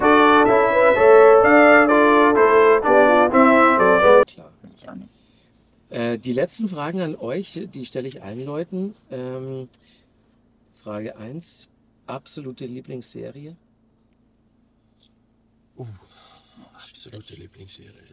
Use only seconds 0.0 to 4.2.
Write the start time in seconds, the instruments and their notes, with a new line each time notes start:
0.00 tuba D4, trombone F#4, horn A4, trumpet D5
0.45 tuba C#4, trombone E4, trumpet E5
0.72 horn B4
0.95 tuba A3, trombone A4, horn C#5
1.42 tuba D4, horn D5, trumpet F5
1.87 trombone F4, horn A4, trumpet D5
2.34 tuba A3, trombone E4, trumpet C5
2.81 tuba B3, trombone D4, horn G4, trumpet D5
3.08 horn F4
3.29 trombone C4, tuba C4, horn E4, trumpet E5
3.77 tuba F#3, horn A4, trumpet D5
4.01 tuba G#3, trombone B3, horn B4